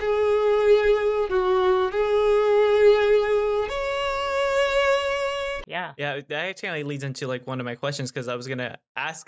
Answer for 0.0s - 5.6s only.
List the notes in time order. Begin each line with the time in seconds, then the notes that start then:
0.00 G#4
1.29 F#4
1.91 G#4
3.68 C#5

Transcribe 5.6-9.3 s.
Yeah. Yeah, that actually leads into like one of my questions because I was gonna ask